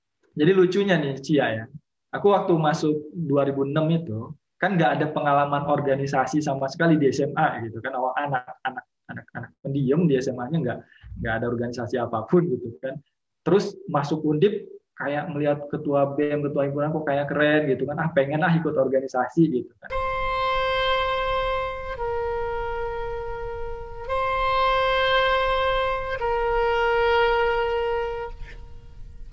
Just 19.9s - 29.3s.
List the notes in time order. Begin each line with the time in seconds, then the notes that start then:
19.90 C5
21.97 A#4
24.08 C5
26.20 A#4